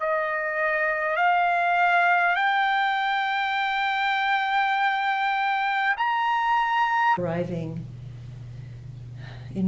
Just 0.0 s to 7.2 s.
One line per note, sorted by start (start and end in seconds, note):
0.00 1.16 D#5
1.16 2.35 F5
2.35 5.95 G5
5.97 7.17 A#5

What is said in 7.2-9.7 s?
arriving in